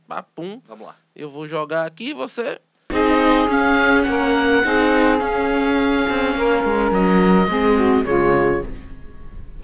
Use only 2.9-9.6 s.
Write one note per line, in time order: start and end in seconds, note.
2.90 3.48 C4
2.90 3.47 D#4
2.90 4.05 G#4
2.90 3.50 D#5
3.48 4.05 C#4
3.48 4.63 C#4
3.48 4.03 F5
4.03 4.64 A#3
4.03 4.63 A#4
4.03 5.17 F#5
4.63 5.20 C4
4.63 5.18 D#4
4.63 6.35 G#4
5.18 7.47 C#4
5.18 6.06 C#4
5.18 6.90 F5
6.08 6.35 C4
6.35 6.63 A#3
6.35 7.48 A#4
6.64 6.91 G#3
6.91 7.47 F#3
6.91 8.05 D#5
7.47 8.04 G#3
7.47 8.05 C4
7.47 7.75 G#4
7.75 8.04 F#4
8.05 8.62 C#3
8.05 8.62 G#3
8.05 8.63 F4
8.05 8.62 C#5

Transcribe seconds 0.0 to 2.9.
Papum. Vamos lá. Eu vou jogar aqui e você.